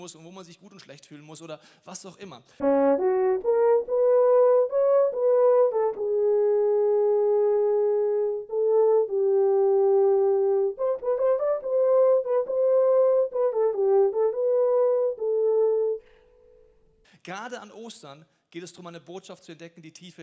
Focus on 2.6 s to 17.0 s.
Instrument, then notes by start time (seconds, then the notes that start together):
horn
2.60 C#4
2.98 F#4
3.44 A#4
3.88 B4
4.69 C#5
5.12 B4
5.72 A4
5.96 G#4
8.49 A4
9.08 G4
10.77 C5
11.01 B4
11.18 C5
11.39 D5
11.62 C5
12.24 B4
12.46 C5
13.31 B4
13.53 A4
13.73 G4
14.13 A4
14.33 B4
15.17 A4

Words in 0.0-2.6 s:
muss und wo man sich gut und schlecht fühlen muss oder was auch immer.